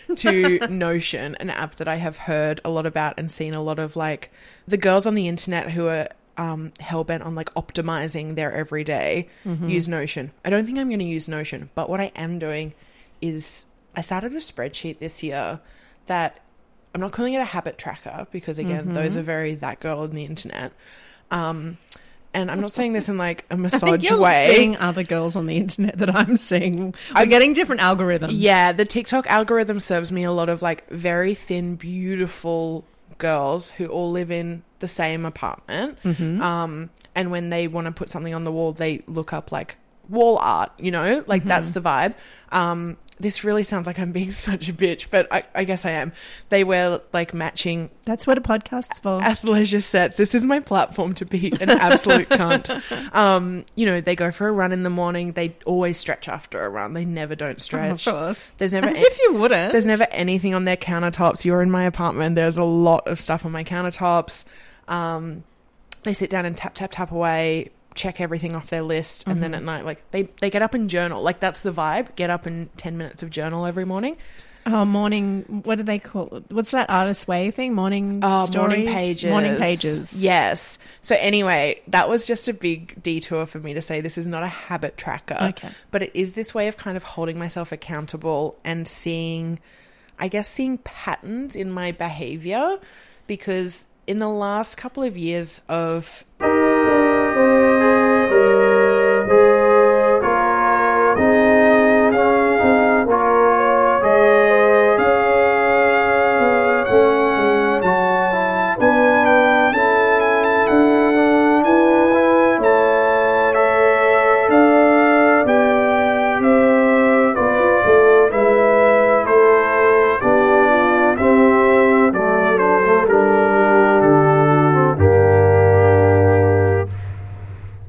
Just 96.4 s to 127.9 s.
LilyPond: <<
  \new Staff \with { instrumentName = "trumpet" } { \time 4/4 \tempo 4 = 63 dis''1 | cis''4 dis''4 f''4 cis''4 | dis''4 f''2 fis''4 | a''4 gis''8 g''8 a''8 gis''16 a''16 fis''4 |
gis''4 a''4 e''4 f''4 | g''4 e''4 d''4 e''4 | c''4 d''4 e''4 d''8 c''8 | ais'4 a'4 g'2 | }
  \new Staff \with { instrumentName = "horn" } { \time 4/4 ais'4 c''4 cis''4 c''4 | ais'4 gis'2 ais'8 cis''8~ | cis''8 c''8 cis''2.~ | cis''4 b'4 a'2 |
b'4 cis''2 d''4~ | d''4 c''4 b'8 a'8 b'4 | a'4 g'8 f'8 g'4 a'4~ | a'8 g'4 fis'8 d'2 | }
  \new Staff \with { instrumentName = "trombone" } { \time 4/4 g'4. gis'8 ais'4 gis'4 | f'4 dis'4 cis'8 dis'8 f'4 | gis'2. cis'4 | fis'8 e'8 d'4 e'4. d'8~ |
d'8 e'4. a'2 | g'2 f'4 e'4~ | e'4 d'4 c'4 a8 d'16 a16 | d'4.~ d'16 c'16 ais2 | }
  \new Staff \with { instrumentName = "tuba" } { \time 4/4 dis'8 d'8 c'4 g4 gis4 | ais4 c'4 cis'8 c'8 ais4 | gis4 cis'4. b8 a8 gis8 | fis4 b4 cis'4 d'4 |
e'4 a2 d'4 | b4 c'4 b16 f'16 a8 gis4 | a4 b4 c'4 fis4 | g4 d4 g,2 | }
>>